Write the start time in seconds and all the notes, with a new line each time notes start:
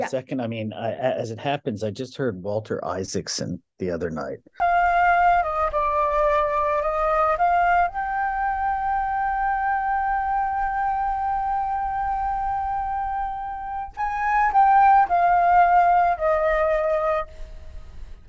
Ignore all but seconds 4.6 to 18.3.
4.60 F5
5.43 D#5
5.72 D5
6.81 D#5
7.38 F5
7.87 G5
13.97 G#5
14.53 G5
15.08 F5
16.17 D#5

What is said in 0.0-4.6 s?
a second? I mean, I, as it happens, I just heard Walter Isaacson the other night